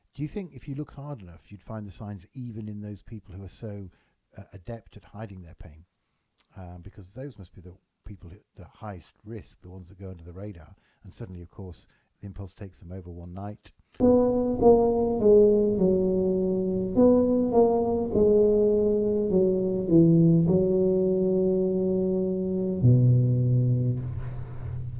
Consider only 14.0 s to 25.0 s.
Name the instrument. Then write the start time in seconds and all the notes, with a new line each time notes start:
tuba
14.00 B3
14.61 A#3
15.19 G#3
15.78 F#3
16.95 B3
17.51 A#3
18.13 G#3
19.29 F#3
19.88 E3
20.47 F#3
22.82 B2